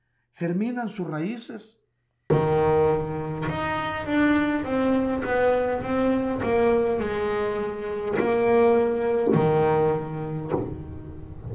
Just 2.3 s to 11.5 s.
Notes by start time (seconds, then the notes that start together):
2.30 D#3
3.49 D#4
4.06 D4
4.64 C4
5.24 B3
5.82 C4
6.42 A#3
7.00 G#3
8.19 A#3
9.34 D#3